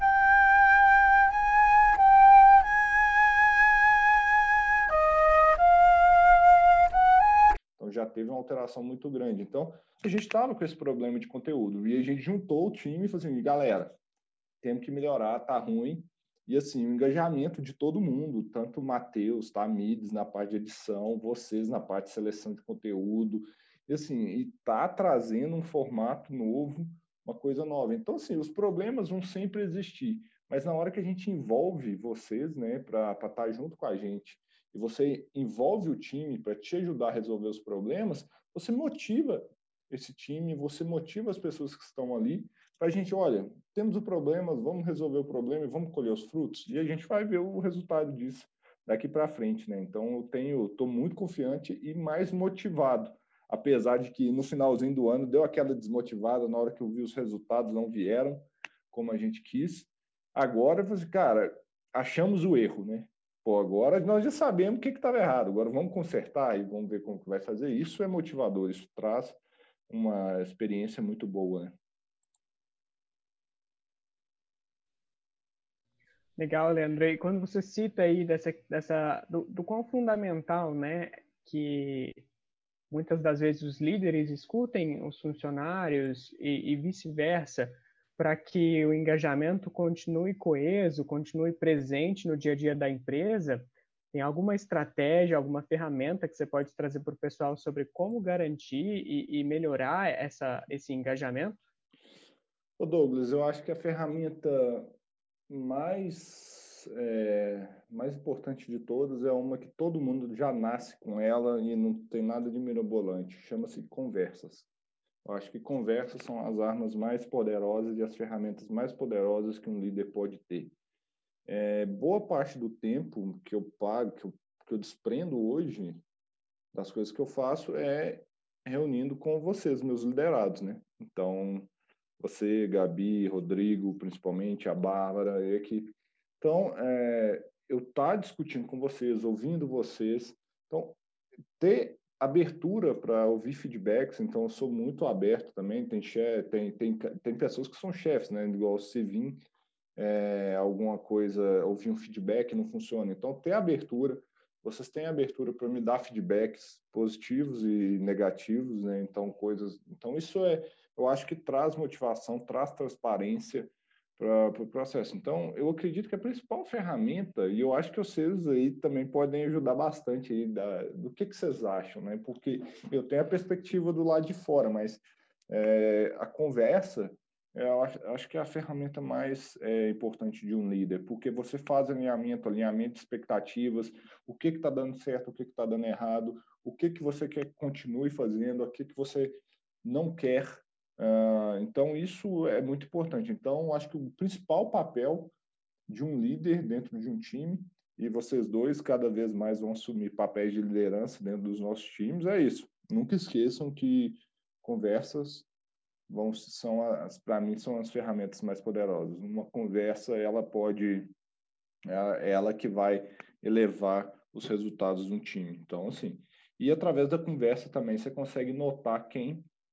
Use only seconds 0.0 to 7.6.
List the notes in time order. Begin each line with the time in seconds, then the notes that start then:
0.00 G5
1.29 G#5
1.97 G5
2.62 G#5
4.89 D#5
5.57 F5
6.91 F#5
7.20 G#5